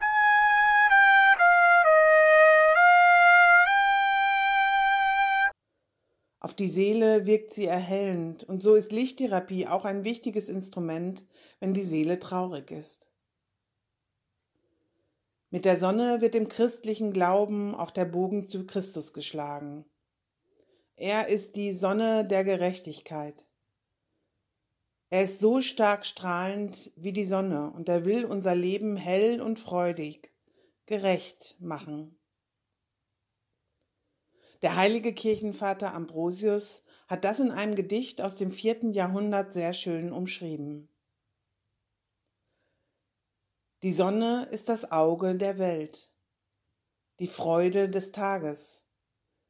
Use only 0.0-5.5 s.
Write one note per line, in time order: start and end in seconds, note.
0.00 0.90 G#5
0.90 1.36 G5
1.38 1.84 F5
1.84 2.75 D#5
2.75 3.66 F5
3.66 5.50 G5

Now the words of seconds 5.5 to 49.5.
Auf die Seele wirkt sie erhellend und so ist Lichttherapie auch ein wichtiges Instrument, wenn die Seele traurig ist. Mit der Sonne wird im christlichen Glauben auch der Bogen zu Christus geschlagen. Er ist die Sonne der Gerechtigkeit. Er ist so stark strahlend wie die Sonne und er will unser Leben hell und freudig, gerecht machen. Der heilige Kirchenvater Ambrosius hat das in einem Gedicht aus dem vierten Jahrhundert sehr schön umschrieben. Die Sonne ist das Auge der Welt, die Freude des Tages,